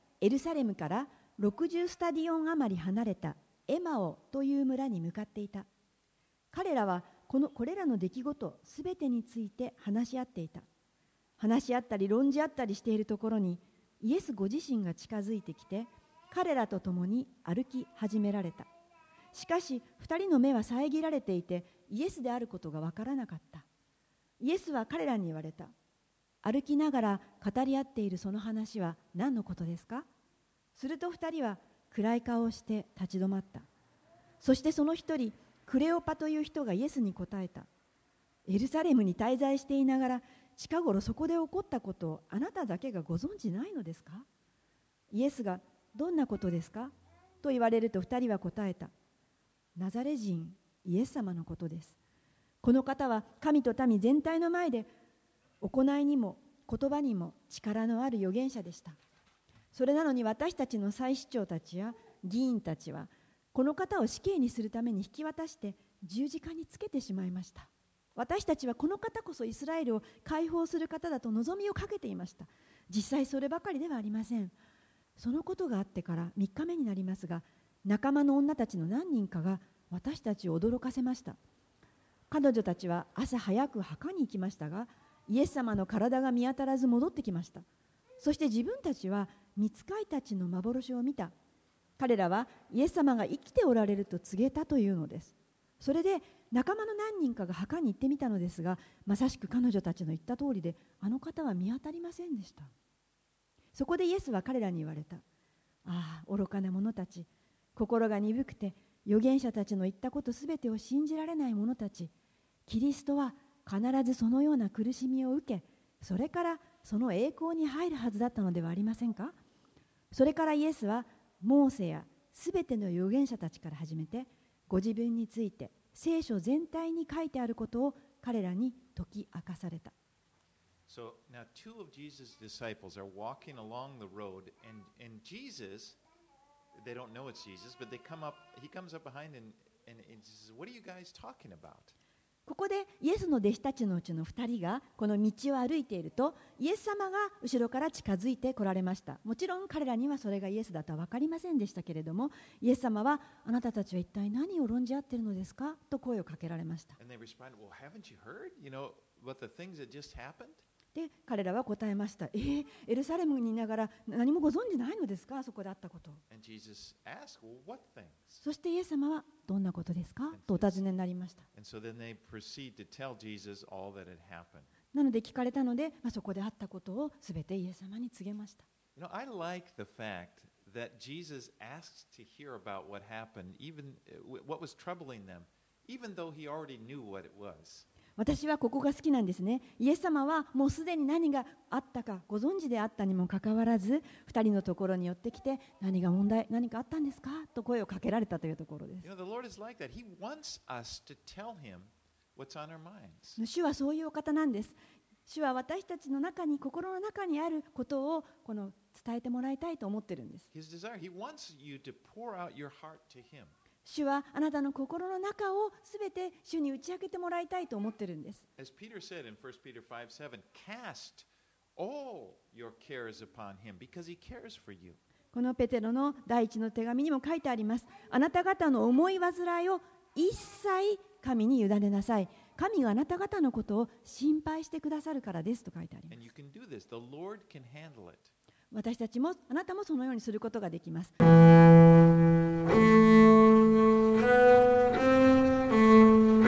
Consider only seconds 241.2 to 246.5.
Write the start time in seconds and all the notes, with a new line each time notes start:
241.20 E3
242.72 A3
244.20 B3
244.96 C4
245.70 A3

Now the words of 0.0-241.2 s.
エルサレムから 60スタディオン余り離れた エマオという村に向かっていた。彼らはこのこれらの出来事すべてについて話し合っていた。話し合ったり論じ合ったりしているところにイエスご自身が近づいてきて彼らと共に歩き始められた。しかし2人の目は遮られていてイエスであることがわからなかった。イエスは彼らに言われた。歩きながら語り合っているその話は何のことですか？すると2人は 暗い顔をして立ち止まった。そしてその一人クレオパという人がイエスに答えた。エルサレムに滞在していながら近頃そこで起こったことをあなただけがご存じないのですか？イエスがどんなことですか？と言われると2人は答えた。ナザレ人イエス様のことです。この方は神と民全体の前で行いにも言葉にも力のある預言者でした。それなのに私たちの祭司長たちや議員たちはこの方を死刑にするために引き渡して十字架につけてしまいました。私たちはこの方こそイスラエルを解放する方だと望みをかけていました。実際そればかりではありません。そのことがあってから3日目になりますが 仲間の女たちの何人かが私たちを驚かせました。彼女たちは朝早く墓に行きましたがイエス様の体が見当たらず戻ってきました。そして自分たちは見つかいたちの幻を見た。彼らはイエス様が生きておられると告げたというのです。それで仲間の何人かが墓に行ってみたのですがまさしく彼女たちの言った通りであの方は見当たりませんでした。そこでイエスは彼らに言われた。ああ愚かな者たち。心が鈍くて預言者たちの言ったことすべてを信じられない者たち。キリストは必ずそのような苦しみを受けそれからその栄光に入るはずだったのではありませんか？それからイエスはモーセやすべての預言者たちから始めてご自分について聖書全体に書いてあることを彼らに解き明かされた。So now two of Jesus' disciples are walking along the road, and, and Jesus, they don't know it's Jesus, but they come up, he comes up behind and, and, and says, What are you guys talking about? ここでイエスの弟子たちのうちの2人がこの道を歩いているとイエス様が後ろから近づいてこられましたもちろん彼らにはそれがイエスだとは分かりませんでしたけれども イエス様はあなたたちは一体何を論じ合っているのですかと声をかけられましたで彼らは答えましたえー、エルサレムにいながら何もご存じないのですかそこであったこと asked? そしてイエス様はどんなことですかとお尋ねになりました.なので聞かれたので、まあ、そこであったことをすべてイエス様に告げました You know, I like the fact that Jesus asks to hear about what happened, even uh, what was troubling them, even though he already knew what it was. 私はここが好きなんですね。イエス様はもうすでに何があったかご存知であったにもかかわらず2人のところに寄ってきて何が問題何かあったんですか？と声をかけられたというところです.主はそういうお方なんです。主は私たちの中に心の中にあることをこの伝えてもらいたいと思ってるんです主はあなたの心の中をすべて主に打ち明けてもらいたいと思ってるんです。As Peter said in 1 Peter 5 7, cast all your cares upon him because he cares for you. このペテロの第一の手紙にも書いてあります。あなた方の思い煩いを一切神に委ねなさい。神があなた方のことを心配してくださるからですと書いてあります.私たちもあなたもそのようにすることができます。